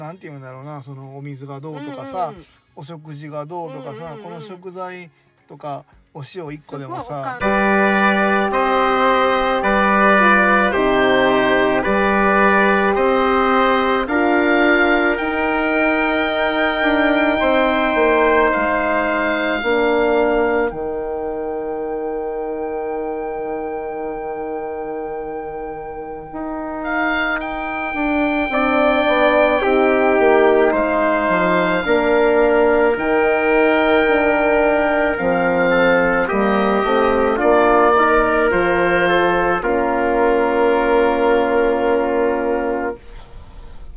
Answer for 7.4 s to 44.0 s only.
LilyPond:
<<
  \new Staff \with { instrumentName = "oboe" } { \time 4/4 \tempo 4 = 54 d''4 dis''4 d''4 c''4 | d''4 dis''4 f''4 g''4~ | g''2 f''2 | g''1~ |
g''4. f''8 g''2~ | g''4 f''2 g''4~ | g''4 f''4 dis''4 d''4 | c''4 ais'2. | }
  \new Staff \with { instrumentName = "trumpet" } { \time 4/4 b'4 c''4 b'4 g'4 | b'4 c''4 ais'2~ | ais'4 c''2 ais'4~ | ais'1~ |
ais'2. d''4 | g'4 c''4 ais'2~ | ais'4. a'8 g'4 f'8 ais'8~ | ais'8 a'8 f'2. | }
  \new Staff \with { instrumentName = "horn" } { \time 4/4 g'2~ g'8 f'8 dis'4 | g'2 f'4 dis'4~ | dis'2. d'4 | dis'1~ |
dis'2. d'4 | dis'2 d'4 dis'4 | d'4 c'4 ais8 c'8 d'8 dis'8 | f'4 cis'2. | }
  \new Staff \with { instrumentName = "bassoon" } { \time 4/4 g4 c'4 g4 c4 | g4 c'4 d'4 dis'4~ | dis'8 d'8 c'8 ais8 gis4 ais4 | dis1~ |
dis4 dis'4. d'8 c'8 b8 | c'8 ais8 gis8 f8 ais4 dis4~ | dis4 f4 g8 a8 ais4 | f4 ais2. | }
>>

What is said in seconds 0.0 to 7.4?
何て言うんだろうなそのお水がどうとかさ、うんうんお食事がどうとかさ、うんうんうん。この食材とか お塩1個でもさ。